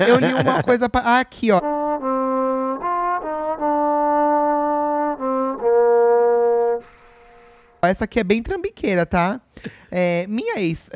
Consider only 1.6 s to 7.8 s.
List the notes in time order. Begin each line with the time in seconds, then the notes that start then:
1.60 D4
2.00 C4
2.81 F4
3.22 D#4
3.58 D4
5.18 C4
5.60 A#3